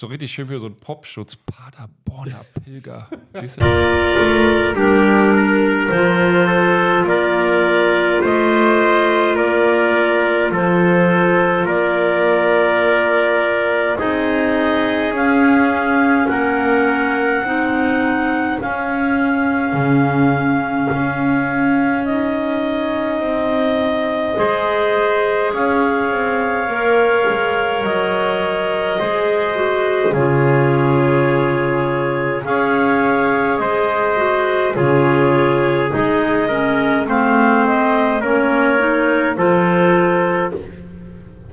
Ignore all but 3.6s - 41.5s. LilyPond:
<<
  \new Staff \with { instrumentName = "clarinet" } { \time 4/4 \tempo 4 = 52 d''4 ais'4 c''4 d''4 | dis''4 d''4 c''4 d''4~ | d''4 dis''4 f''4 fis''4~ | fis''4 f''2. |
dis''2. f''4~ | f''4 dis''2 cis''4~ | cis''4 f''4 dis''4 cis''4 | dis''4 f''8 dis''8 cis''4 c''4 | }
  \new Staff \with { instrumentName = "trumpet" } { \time 4/4 ais'4 g'8 ais'4 a'8 ais'4 | c''4 ais'4 a'4 ais'4~ | ais'4 gis'2 ais'4 | gis'1~ |
gis'2 c''4 cis''4~ | cis''2 c''4 gis'4~ | gis'4 cis''4 c''4 gis'4~ | gis'8 ais'8 c''4 ais'4 a'4 | }
  \new Staff \with { instrumentName = "clarinet" } { \time 4/4 f'4 d'4 f'2~ | f'1~ | f'4 dis'4 cis'2 | dis'4 cis'2. |
dis'2 gis'2 | ais'2 gis'8 fis'8 f'4~ | f'4 gis'4. fis'8 f'4 | dis'8 cis'8 c'4 cis'8 dis'8 f'4 | }
  \new Staff \with { instrumentName = "double bass" } { \time 4/4 ais8 a8 g4 f4 ais4 | a4 ais4 f4 ais4~ | ais4 c'4 cis'4 ais4 | c'4 cis'4 cis4 cis'4~ |
cis'4 c'4 gis4 cis'8 c'8 | ais8 gis8 fis4 gis4 cis4~ | cis4 cis'4 gis4 cis4 | gis4 a4 ais4 f4 | }
>>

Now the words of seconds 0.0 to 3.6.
so richtig schön wie so ein Popschutz. Paderborner Pilger. Siehst du,